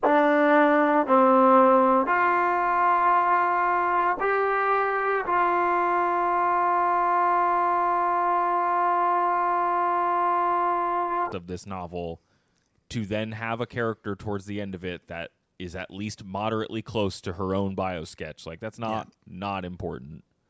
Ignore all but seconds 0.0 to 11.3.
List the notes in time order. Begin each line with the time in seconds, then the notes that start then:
0.03 D4
1.06 C4
2.06 F4
4.20 G4
5.26 F4